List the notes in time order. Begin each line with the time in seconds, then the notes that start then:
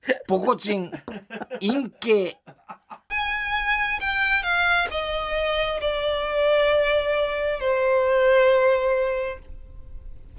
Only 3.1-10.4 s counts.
3.10 G#5
4.00 G5
4.42 F5
4.90 D#5
5.80 D5
7.59 C5